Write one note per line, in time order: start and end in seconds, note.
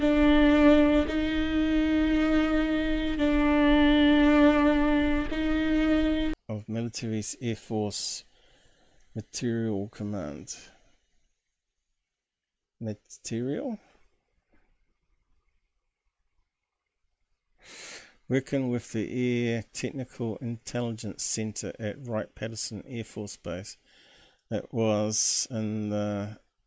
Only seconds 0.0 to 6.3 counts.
0.00 1.05 D4
1.07 3.17 D#4
3.17 5.28 D4
5.30 6.33 D#4